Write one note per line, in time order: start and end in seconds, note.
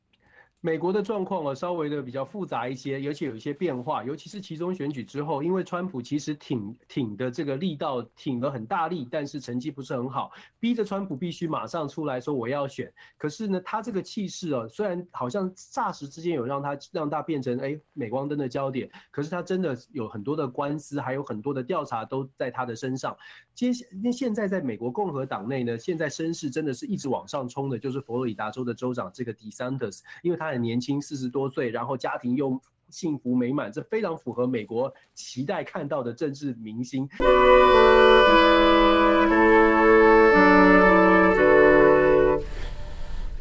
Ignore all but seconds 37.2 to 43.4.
37.20 37.71 B3
37.20 38.25 F#4
37.20 39.27 B4
37.20 39.28 D5
37.71 38.23 A3
38.26 39.29 G#3
38.26 40.31 E4
39.28 40.32 A3
39.28 42.40 A4
39.28 40.31 C#5
40.31 41.36 F#3
40.31 40.83 D4
40.31 41.35 D5
40.85 41.34 E4
41.34 42.39 D3
41.34 42.37 F#4
41.34 42.40 B4